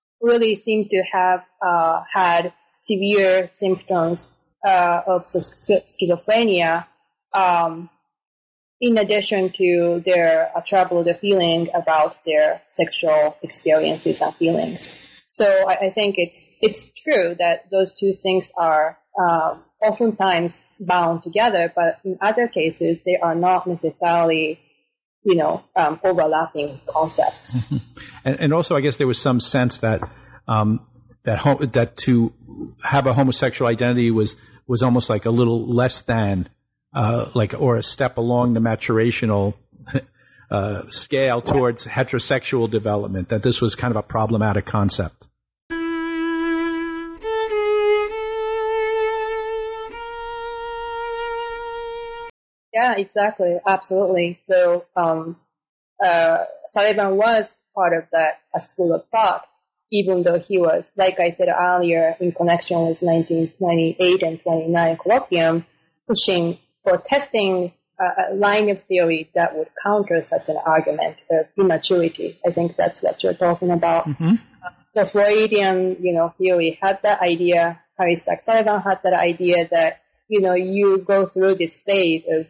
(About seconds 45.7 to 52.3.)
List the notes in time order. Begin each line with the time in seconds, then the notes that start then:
45.70 E4
47.22 A4
47.50 G#4
48.10 A4
49.91 A#4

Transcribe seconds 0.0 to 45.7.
really seem to have uh, had severe symptoms uh, of schizophrenia, um, in addition to their uh, troubled feeling about their sexual experiences and feelings. So I, I, think it's it's true that those two things are uh, oftentimes bound together, but in other cases they are not necessarily you know, um, overlapping concepts. and, and, also, I guess there was some sense that um, that that to have a homosexual identity was was almost like a little less than, uh, like, or a step along the maturational uh, scale towards heterosexual development. That this was kind of a problematic concept.